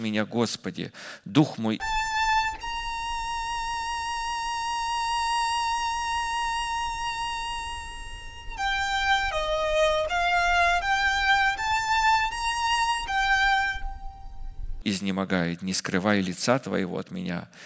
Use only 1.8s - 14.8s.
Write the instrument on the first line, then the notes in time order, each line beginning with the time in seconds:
violin
1.80 A5
2.60 A#5
8.57 G5
9.31 D#5
10.09 F5
10.81 G5
11.57 A5
12.31 A#5
13.07 G5